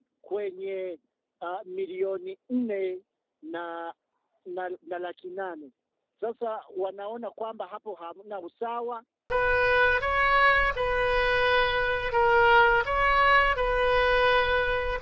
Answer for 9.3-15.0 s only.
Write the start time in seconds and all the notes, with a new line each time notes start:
9.30 B4
10.01 C#5
10.75 B4
12.12 A#4
12.85 C#5
13.56 B4